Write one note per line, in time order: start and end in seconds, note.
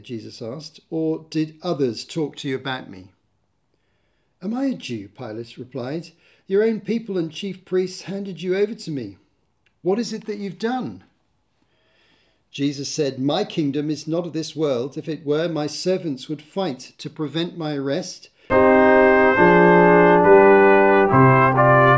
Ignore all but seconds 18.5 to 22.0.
18.50 19.36 C4
18.50 19.36 D#4
18.50 19.36 G4
18.50 20.22 C5
19.36 20.23 F3
19.36 21.08 D4
19.36 20.23 G#4
20.23 21.10 G3
20.23 21.97 G4
20.23 21.10 B4
21.08 21.97 C3
21.08 21.52 E4
21.08 21.54 C5
21.55 21.97 F4
21.55 21.97 D5